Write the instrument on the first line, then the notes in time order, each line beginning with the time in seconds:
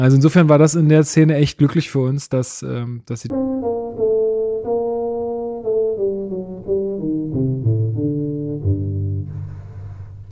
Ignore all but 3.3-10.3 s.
tuba
3.30 C4
3.62 A#3
3.97 A3
4.64 A#3
5.64 A3
5.97 G3
6.29 F#3
6.66 G3
6.98 D#3
7.32 C3
7.62 A2
7.95 D3
8.62 G2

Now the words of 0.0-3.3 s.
Also insofern war das in der Szene echt glücklich für uns, dass, ähm, dass sie